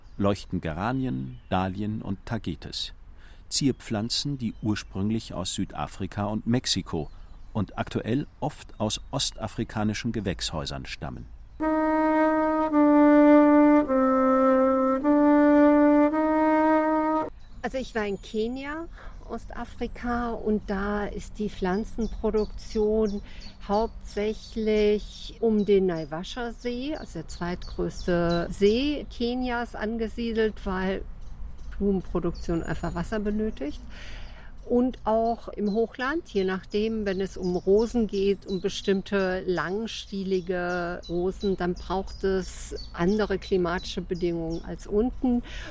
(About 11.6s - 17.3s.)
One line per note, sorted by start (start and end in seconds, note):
11.60 12.71 D#4
12.71 13.84 D4
13.86 15.00 C4
15.02 16.11 D4
16.11 17.24 D#4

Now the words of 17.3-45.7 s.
Also ich war in Kenia, Ostafrika, und da ist die Pflanzenproduktion hauptsächlich um den Naivasha-See, also der zweitgrößte See Kenias, angesiedelt, weil Blumenproduktion einfach Wasser benötigt und auch im Hochland, je nachdem, wenn es um Rosen geht, um bestimmte langstielige Rosen, dann braucht es andere klimatische Bedingungen als unten.